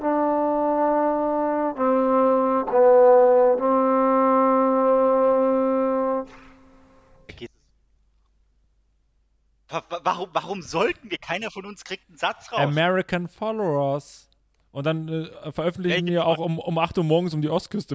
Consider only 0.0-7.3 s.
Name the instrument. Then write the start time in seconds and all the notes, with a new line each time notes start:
trombone
0.00 D4
1.75 C4
2.71 B3
3.58 C4